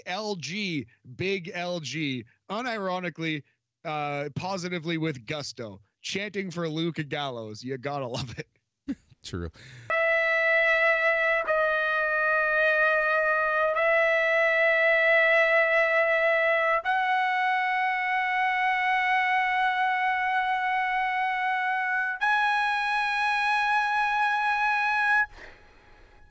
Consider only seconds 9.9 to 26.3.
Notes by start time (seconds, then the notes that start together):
9.90 E5
11.46 D#5
13.74 E5
16.84 F#5
22.20 G#5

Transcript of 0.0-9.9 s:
LG, Big LG, unironically, uh, positively with gusto, chanting for Luke Gallows. You gotta love it. True.